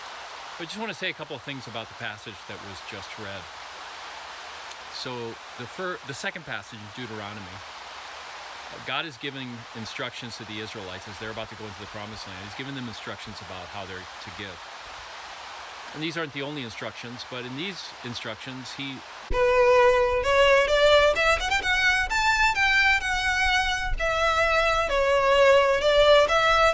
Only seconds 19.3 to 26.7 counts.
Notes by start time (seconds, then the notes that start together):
19.32 B4
20.23 C#5
20.67 D5
21.15 E5
21.40 F#5
21.49 G5
21.62 F#5
22.09 A5
22.54 G5
23.00 F#5
23.99 E5
24.89 C#5
25.81 D5
26.28 E5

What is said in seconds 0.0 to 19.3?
But I just want to say a couple of things about the passage that was just read. So the, fir- the second passage in Deuteronomy God is giving instructions to the Israelites as they're about to go into the promised land. He's giving them instructions about how they're to give. And these aren't the only instructions, but in these instructions, he